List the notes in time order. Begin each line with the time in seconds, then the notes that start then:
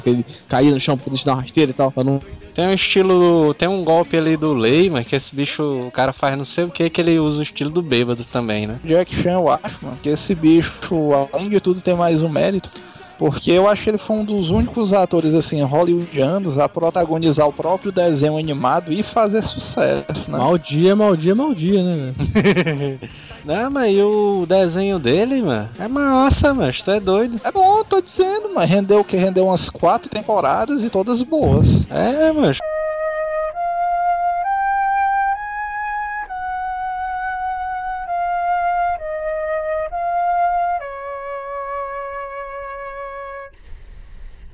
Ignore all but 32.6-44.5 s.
32.60 D#5
33.53 F5
34.43 G5
35.34 G#5
36.27 F#5
38.06 F5
38.98 D#5
39.90 F5
40.79 C#5